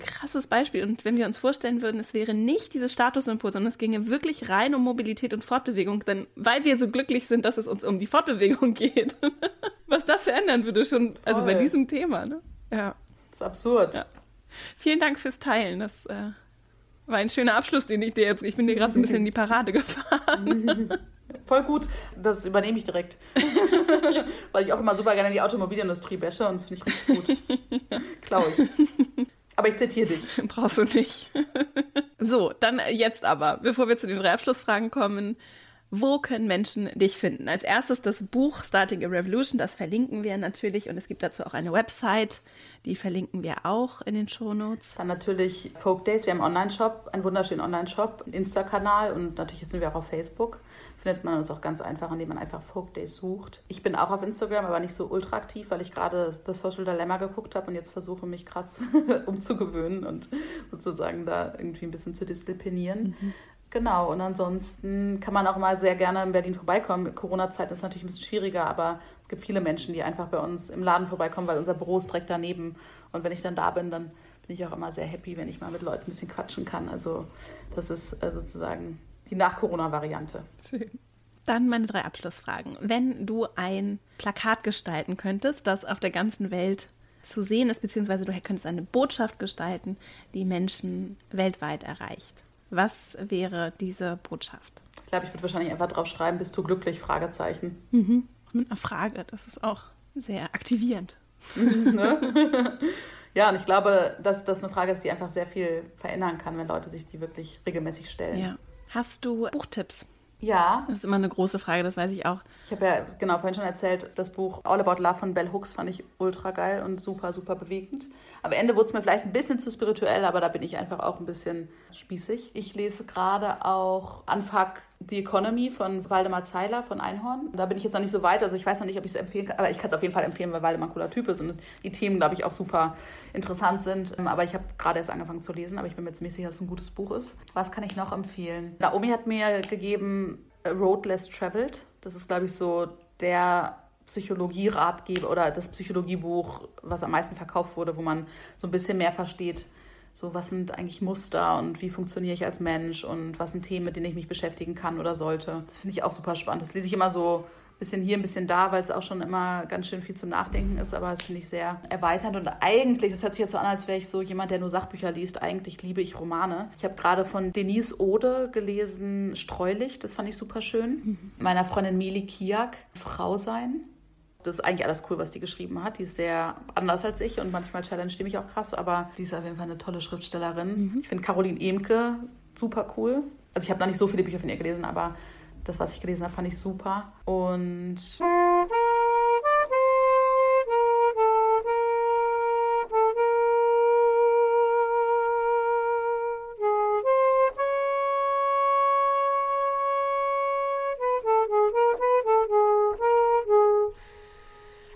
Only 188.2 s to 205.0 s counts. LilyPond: \new Staff \with { instrumentName = "saxophone" } { \time 4/4 \tempo 4 = 122 f'4 ais'4. d''8 c''4~ | c''4 ais'4 a'4 ais'4~ | ais'4. a'8 ais'2~ | ais'1~ |
ais'4 gis'4 c''4 cis''4~ | cis''1~ | cis''2 b'8 a'8 gis'8 ais'8 | b'8 a'8 gis'4 ais'4 gis'4 | }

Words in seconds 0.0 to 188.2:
krasses Beispiel. Und wenn wir uns vorstellen würden, es wäre nicht dieses Statussymbol, sondern es ginge wirklich rein um Mobilität und Fortbewegung, dann, weil wir so glücklich sind, dass es uns um die Fortbewegung geht, was das verändern würde schon, also bei diesem Thema, ne? Ja. Das ist absurd. Ja. Vielen Dank fürs Teilen. Das äh, war ein schöner Abschluss, den ich dir jetzt. Ich bin dir gerade so ein bisschen in die Parade gefahren. Voll gut, das übernehme ich direkt. Weil ich auch immer super gerne die Automobilindustrie wäsche und das finde ich richtig gut. Klaue ich. Aber ich zitiere dich. Brauchst du nicht. so, dann jetzt aber, bevor wir zu den drei Abschlussfragen kommen, wo können Menschen dich finden? Als erstes das Buch Starting a Revolution, das verlinken wir natürlich und es gibt dazu auch eine Website, die verlinken wir auch in den Shownotes. Dann natürlich Folk Days, wir haben einen Online-Shop, einen wunderschönen Online-Shop, einen Insta-Kanal und natürlich sind wir auch auf Facebook. Findet man uns auch ganz einfach, indem man einfach Folk Days sucht. Ich bin auch auf Instagram, aber nicht so ultra aktiv, weil ich gerade The Social Dilemma geguckt habe und jetzt versuche, mich krass umzugewöhnen und sozusagen da irgendwie ein bisschen zu disziplinieren. Mhm. Genau, und ansonsten kann man auch mal sehr gerne in Berlin vorbeikommen. Corona-Zeit ist natürlich ein bisschen schwieriger, aber es gibt viele Menschen, die einfach bei uns im Laden vorbeikommen, weil unser Büro ist direkt daneben. Und wenn ich dann da bin, dann bin ich auch immer sehr happy, wenn ich mal mit Leuten ein bisschen quatschen kann. Also das ist äh, sozusagen die Nach-Corona-Variante. Schön. Dann meine drei Abschlussfragen. Wenn du ein Plakat gestalten könntest, das auf der ganzen Welt zu sehen ist, beziehungsweise du könntest eine Botschaft gestalten, die Menschen weltweit erreicht. Was wäre diese Botschaft? Ich glaube, ich würde wahrscheinlich einfach drauf schreiben, bist du glücklich? Fragezeichen. Mhm. Mit einer Frage, das ist auch sehr aktivierend. ne? ja, und ich glaube, dass das eine Frage ist, die einfach sehr viel verändern kann, wenn Leute sich die wirklich regelmäßig stellen. Ja. Hast du Buchtipps? Ja. Das ist immer eine große Frage, das weiß ich auch. Ich habe ja genau vorhin schon erzählt, das Buch All About Love von Bell Hooks fand ich ultra geil und super, super bewegend. Am Ende wurde es mir vielleicht ein bisschen zu spirituell, aber da bin ich einfach auch ein bisschen spießig. Ich lese gerade auch Unfuck The Economy von Waldemar Zeiler von Einhorn. Da bin ich jetzt noch nicht so weit, also ich weiß noch nicht, ob ich es empfehlen kann, aber ich kann es auf jeden Fall empfehlen, weil Waldemar ein cooler Typ ist und die Themen, glaube ich, auch super interessant sind. Aber ich habe gerade erst angefangen zu lesen, aber ich bin mir ziemlich sicher, dass es ein gutes Buch ist. Was kann ich noch empfehlen? Naomi hat mir gegeben Road Less Traveled. Das ist, glaube ich, so der Psychologie-Ratgeber oder das Psychologiebuch, was am meisten verkauft wurde, wo man so ein bisschen mehr versteht, so was sind eigentlich Muster und wie funktioniere ich als Mensch und was sind Themen, mit denen ich mich beschäftigen kann oder sollte. Das finde ich auch super spannend. Das lese ich immer so ein bisschen hier, ein bisschen da, weil es auch schon immer ganz schön viel zum Nachdenken ist, aber das finde ich sehr erweiternd und eigentlich, das hört sich jetzt so an, als wäre ich so jemand, der nur Sachbücher liest. Eigentlich liebe ich Romane. Ich habe gerade von Denise Ode gelesen Streulicht, das fand ich super schön. Mhm. Meiner Freundin Mili Kiak, Frau sein das ist eigentlich alles cool, was die geschrieben hat. Die ist sehr anders als ich und manchmal challenge die mich auch krass, aber die ist auf jeden Fall eine tolle Schriftstellerin. Mhm. Ich finde Caroline Emke super cool. Also ich habe noch nicht so viele Bücher von ihr gelesen, aber das, was ich gelesen habe, fand ich super. Und